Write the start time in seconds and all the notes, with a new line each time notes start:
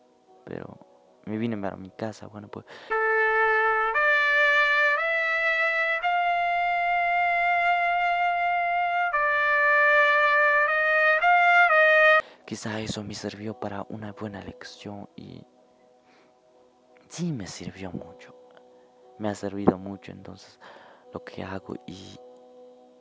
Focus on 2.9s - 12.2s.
2.90 A4
3.93 D5
4.97 E5
6.02 F5
9.12 D5
10.67 D#5
11.20 F5
11.69 D#5